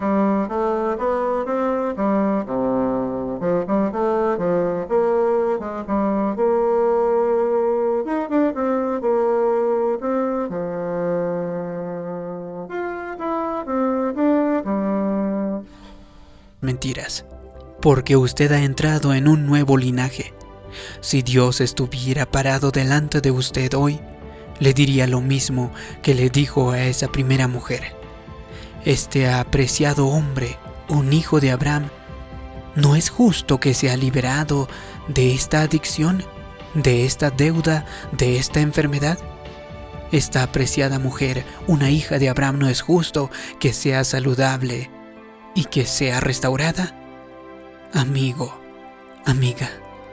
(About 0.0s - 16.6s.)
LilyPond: \new Staff \with { instrumentName = "bassoon" } { \time 4/4 \tempo 4 = 123 g4 a4 b4 c'4 | g4 c2 f8 g8 | a4 f4 ais4. gis8 | g4 ais2.~ |
ais8 dis'8 d'8 c'4 ais4.~ | ais8 c'4 f2~ f8~ | f2 f'4 e'4 | c'4 d'4 g2 | }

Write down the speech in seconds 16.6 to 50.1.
mentiras, porque usted ha entrado en un nuevo linaje. Si Dios estuviera parado delante de usted hoy, le diría lo mismo que le dijo a esa primera mujer. Este apreciado hombre, un hijo de Abraham, ¿no es justo que sea liberado de esta adicción, de esta deuda, de esta enfermedad? Esta apreciada mujer, una hija de Abraham, ¿no es justo que sea saludable y que sea restaurada? Amigo, amiga,